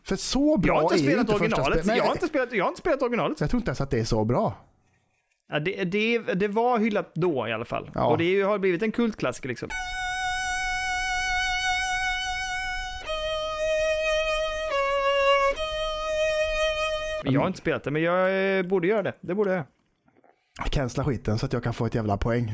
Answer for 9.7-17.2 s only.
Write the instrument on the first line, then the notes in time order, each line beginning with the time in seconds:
violin
9.70 F#5
13.06 D#5
14.70 C#5
15.56 D#5